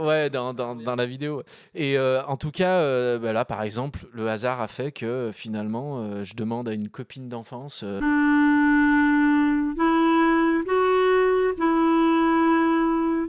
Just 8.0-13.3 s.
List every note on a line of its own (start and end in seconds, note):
8.00 9.76 D4
9.76 10.64 E4
10.65 11.53 F#4
11.57 13.28 E4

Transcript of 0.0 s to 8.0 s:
ouais, dans, dans- dans la vidéo. Et euh, en tout cas, euh, bah là, par exemple, le hasard a fait que euh, finalement, euh, je demande à une copine d'enfance,